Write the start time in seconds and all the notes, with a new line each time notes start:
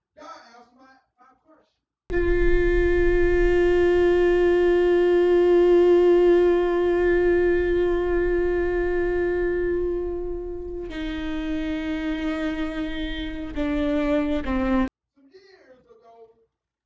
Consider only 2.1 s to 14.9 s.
2.10 F4
10.89 D#4
13.55 D4
14.44 C4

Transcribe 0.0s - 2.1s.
God asked my, my question.